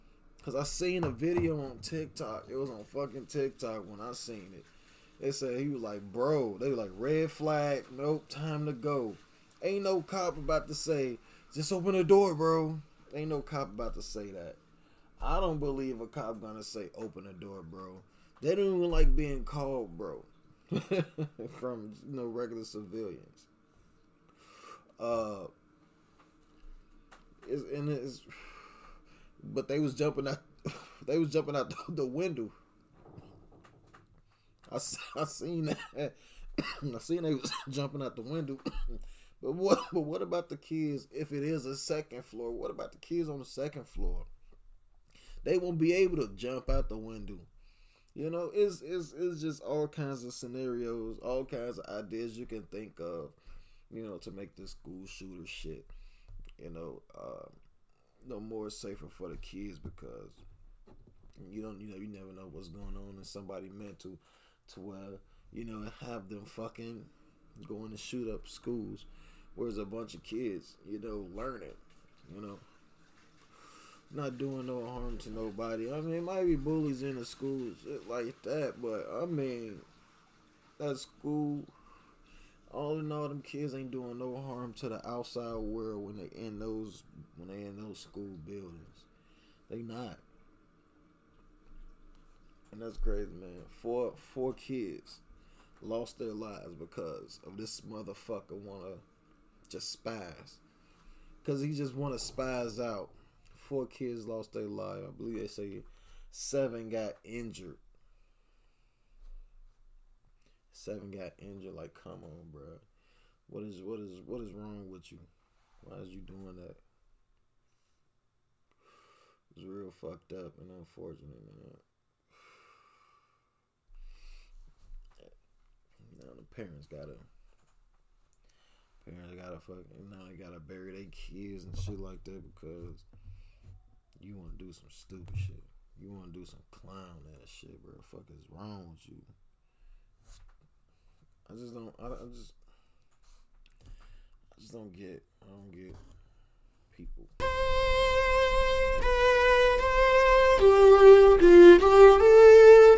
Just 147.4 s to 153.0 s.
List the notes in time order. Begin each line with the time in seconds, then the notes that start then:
147.40 C5
149.01 B4
149.79 C5
150.59 G4
151.40 F4
151.80 G4
152.20 A4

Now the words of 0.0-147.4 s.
because I seen a video on TikTok. It was on fucking TikTok when I seen it. They said he was like, "Bro," they were like, "Red flag, nope, time to go." Ain't no cop about to say, "Just open the door, bro." Ain't no cop about to say that. I don't believe a cop gonna say, "Open the door, bro." They don't even like being called, bro, from you know regular civilians. Uh, it's, and it's, but they was jumping out, they was jumping out the, the window. I, I seen that. I seen they was jumping out the window. but what? But what about the kids? If it is a second floor, what about the kids on the second floor? They won't be able to jump out the window. You know, it's it's it's just all kinds of scenarios, all kinds of ideas you can think of, you know, to make this school shooter shit, you know, uh, no more safer for the kids because you don't, you know, you never know what's going on in somebody mental to where you know have them fucking going to shoot up schools, where's a bunch of kids, you know, learning, you know not doing no harm to nobody. I mean, it might be bullies in the school, shit like that, but I mean, that school, all in all, them kids ain't doing no harm to the outside world when they in those when they in those school buildings. They not. And that's crazy, man. Four four kids lost their lives because of this motherfucker wanna just spies. Cause he just wanna spaz out. Four kids lost their life. I believe they say seven got injured. Seven got injured. Like, come on, bro. What is what is what is wrong with you? Why is you doing that? It's real fucked up and unfortunate, man. Now the parents gotta parents gotta fucking now they gotta bury their kids and shit like that because you wanna do some stupid shit. You wanna do some clown ass shit, bro. Fuck is wrong with you? I just don't I, I just I just don't get I don't get people